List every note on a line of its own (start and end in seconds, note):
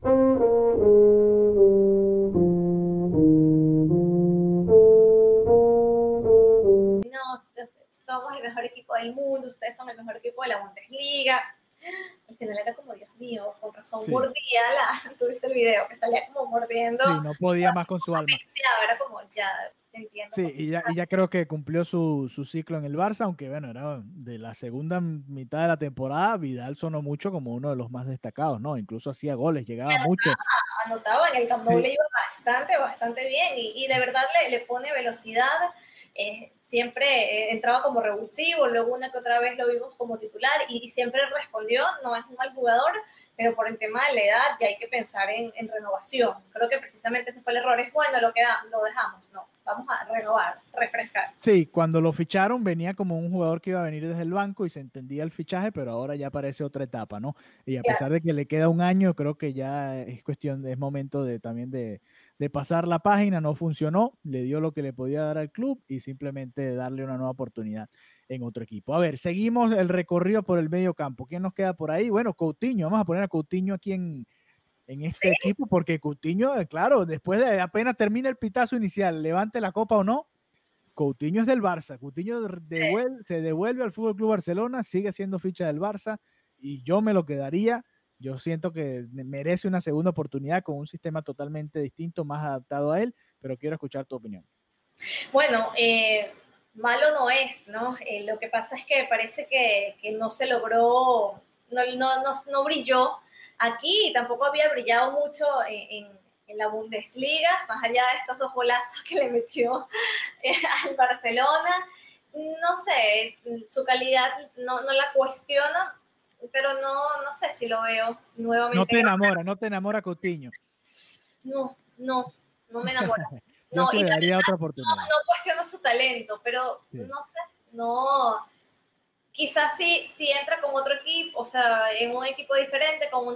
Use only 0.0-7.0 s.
0.05 0.39 C4
0.39 0.78 A#3
0.79 1.55 G#3
1.55 2.33 G3
2.34 3.12 F3
3.13 3.89 D#3
3.89 4.67 F3
4.68 5.45 A3
5.45 6.23 A#3
6.24 6.63 A3
6.63 7.02 G3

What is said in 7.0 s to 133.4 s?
No, somos el mejor equipo del mundo, ustedes son el mejor equipo de la Bundesliga. Al final era como, Dios mío, con razón Sí. mordía la, tuviste el video, que salía como mordiendo, sí, no podía más con su alma. era como, ya, entiendo. Sí, y ya, y ya creo que cumplió su, su ciclo en el Barça, aunque bueno, era de la segunda mitad de la temporada, Vidal sonó mucho como uno de los más destacados, ¿no? Incluso hacía goles, llegaba mucho. anotaba en el Camp Nou Sí. le iba bastante, bastante bien y, y de verdad le, le pone velocidad. eh, siempre eh, entraba como revulsivo, luego una que otra vez lo vimos como titular y, y siempre respondió, no es un mal jugador, pero por el tema de la edad ya hay que pensar en, en renovación. Creo que precisamente ese fue el error. Es bueno lo que da- lo dejamos, no, vamos a renovar, refrescar. Sí, cuando lo ficharon venía como un jugador que iba a venir desde el banco y se entendía el fichaje, pero ahora ya parece otra etapa, ¿no? Y a Claro. pesar de que le queda un año, creo que ya es cuestión, es momento de también de, de pasar la página, no funcionó, le dio lo que le podía dar al club y simplemente darle una nueva oportunidad en otro equipo. A ver, seguimos el recorrido por el medio campo. ¿Quién nos queda por ahí? Bueno, Coutinho, vamos a poner a Coutinho aquí en, en este equipo, porque Coutinho, eh, claro, después de apenas termina el pitazo inicial, levante la copa o no, Coutinho es del Barça. Coutinho se devuelve al Fútbol Club Barcelona, sigue siendo ficha del Barça y yo me lo quedaría. Yo siento que merece una segunda oportunidad con un sistema totalmente distinto, más adaptado a él, pero quiero escuchar tu opinión. Bueno, eh, malo no es, ¿no? Eh, lo que pasa es que parece que, no se logró, no, no, no, no brilló aquí tampoco había brillado mucho en, la Bundesliga, más allá de estos dos golazos que le metió eh, al Barcelona. No sé, su calidad no, no la cuestiono, pero no, no sé si lo veo nuevamente. No te enamora, no te enamora Coutinho. No, no, no me enamora. Yo No, le la daría otra no, oportunidad. no cuestiono su talento, pero Sí. no sé, no. Quizás si, si entra con otro equipo, o sea, en un equipo diferente, con un